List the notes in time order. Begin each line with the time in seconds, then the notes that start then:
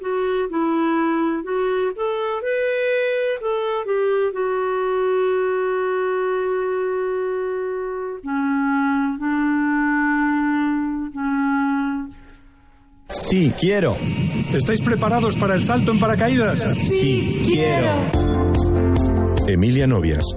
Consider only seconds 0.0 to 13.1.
0.00 F#4
0.49 E4
1.43 F#4
1.95 A4
2.41 B4
3.40 A4
3.85 G4
4.32 F#4
8.23 C#4
9.18 D4
11.12 C#4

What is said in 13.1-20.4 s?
Sí, quiero. ¿Estáis preparados para el salto en paracaídas? Sí, quiero. Emilia Novias.